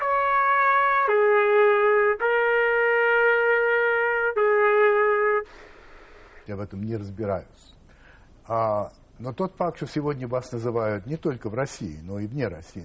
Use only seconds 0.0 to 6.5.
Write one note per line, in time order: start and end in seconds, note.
0.00 1.08 C#5
1.08 2.17 G#4
2.20 4.36 A#4
4.36 5.45 G#4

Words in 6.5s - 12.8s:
я в этом не разбираюсь. А, но тот факт, что сегодня вас называют не только в России, но и вне России,